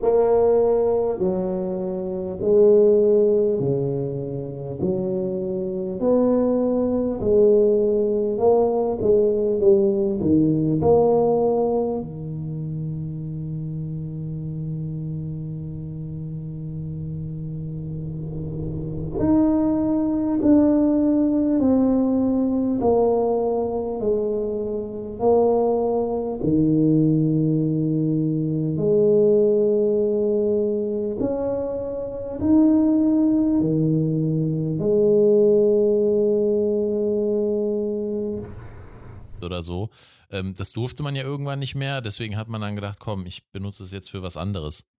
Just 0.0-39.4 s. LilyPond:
\new Staff \with { instrumentName = "tuba" } { \time 4/4 \tempo 4 = 50 ais4 fis4 gis4 cis4 | fis4 b4 gis4 ais8 gis8 | g8 dis8 ais4 dis2~ | dis1 |
dis'4 d'4 c'4 ais4 | gis4 ais4 dis2 | gis2 cis'4 dis'4 | dis4 gis2. | }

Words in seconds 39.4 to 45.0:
oder so. Ähm, das durfte man ja irgendwann nicht mehr, deswegen hat man dann gedacht, komm, ich benutze es jetzt für was anderes.